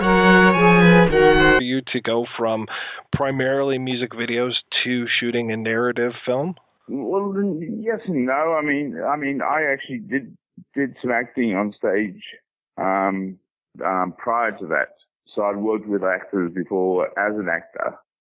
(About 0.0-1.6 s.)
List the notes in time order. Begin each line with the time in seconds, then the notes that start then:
0.00 F#3 A#4 C#5 F#5
0.52 F3 G#4 G#5
0.80 B4
1.09 D#3 F#4 A#4 F#5
1.39 C5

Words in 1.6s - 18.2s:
you to go from primarily music videos to shooting a narrative film? Well, yes and no. I mean, I mean, I actually did did some acting on stage um, um, prior to that. So I'd worked with actors before as an actor.